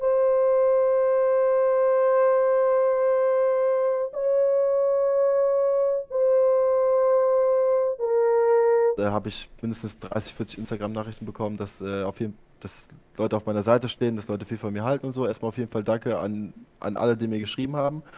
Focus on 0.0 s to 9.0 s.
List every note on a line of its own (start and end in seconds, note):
0.00 4.11 C5
4.13 6.06 C#5
6.10 7.99 C5
7.99 8.96 A#4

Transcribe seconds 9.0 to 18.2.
Da habe ich mindestens 30, 40 Instagram-Nachrichten bekommen, dass äh, auf jeden dass Leute auf meiner Seite stehen, dass Leute viel von mir halten und so. Erstmal auf jeden Fall danke an, an alle, die mir geschrieben haben